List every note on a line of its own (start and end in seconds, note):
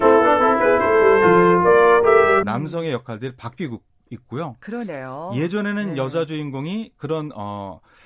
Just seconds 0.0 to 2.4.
0.00 0.20 A3
0.00 0.21 C4
0.00 0.38 E4
0.00 0.59 A4
0.20 0.39 B3
0.20 0.40 D4
0.39 0.59 C4
0.39 1.21 E4
0.39 0.61 A4
0.59 0.80 B3
0.59 0.81 G#4
0.59 0.79 B4
0.79 1.00 A3
0.79 1.62 A4
0.79 1.60 C5
1.00 1.21 G3
1.21 1.64 F3
1.21 2.02 F4
1.62 2.03 A#3
1.62 2.43 A#4
1.62 2.05 D5
2.03 2.22 A3
2.03 2.43 G4
2.03 2.43 E5
2.22 2.42 G3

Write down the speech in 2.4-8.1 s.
남성의 역할들이 바뀌고 있고요. 그러네요. 예전에는 네. 여자 주인공이 그런 어